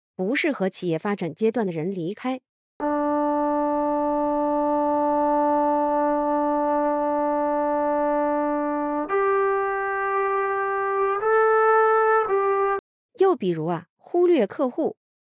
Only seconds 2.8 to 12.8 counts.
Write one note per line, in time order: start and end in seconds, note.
2.80 9.09 D4
9.09 11.19 G4
11.20 12.25 A4
12.28 12.79 G4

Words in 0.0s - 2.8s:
不适合企业发展阶段的人离开。